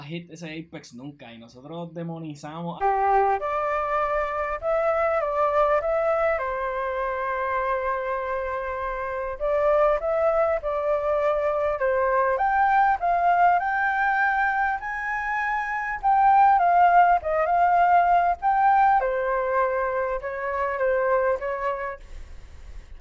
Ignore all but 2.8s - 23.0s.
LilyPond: \new Staff \with { instrumentName = "flute" } { \time 4/4 \tempo 4 = 100 g'4 d''2 e''4 | d''4 e''4 c''2~ | c''2. d''4 | e''4 d''2 c''4 |
g''4 f''4 g''2 | gis''2 g''4 f''4 | dis''8 f''4. g''4 c''4~ | c''4 cis''4 c''4 cis''4 | }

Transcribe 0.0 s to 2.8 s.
a hit ese Apex nunca y nosotros demonizamos